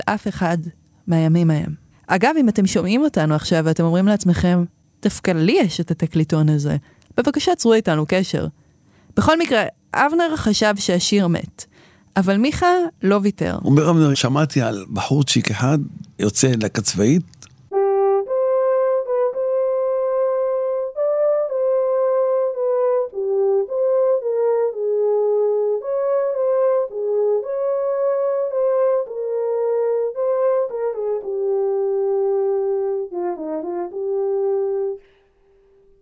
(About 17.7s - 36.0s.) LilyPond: \new Staff \with { instrumentName = "horn" } { \time 4/4 \tempo 4 = 111 g'4 c''4. b'8 c''4~ | c''2 d''4 c''4~ | c''4 b'4 g'4 c''4 | ais'4 gis'2 cis''4 |
c''4 gis'4 cis''2 | c''4 ais'2 c''4 | ais'8 gis'8 g'2.~ | g'8 f'8 dis'8 f'8 g'2 | }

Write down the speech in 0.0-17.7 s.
אף אחד מהימים ההם. אגב, אם אתם שומעים אותנו עכשיו ואתם אומרים לעצמכם, דווקא לי יש את התקליטון הזה, בבקשה צרו איתנו קשר. בכל מקרה, אבנר חשב שהשיר מת, אבל מיכה לא ויתר. אומר אבנר, שמעתי על בחורצ'יק אחד יוצא לקצבאית,